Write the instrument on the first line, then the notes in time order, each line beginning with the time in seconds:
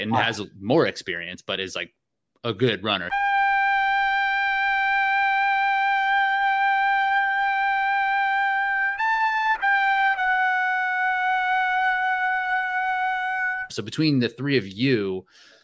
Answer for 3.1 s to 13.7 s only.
trumpet
3.10 G5
8.98 A5
9.61 G5
10.16 F#5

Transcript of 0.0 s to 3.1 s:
And has more experience, but is like a good runner.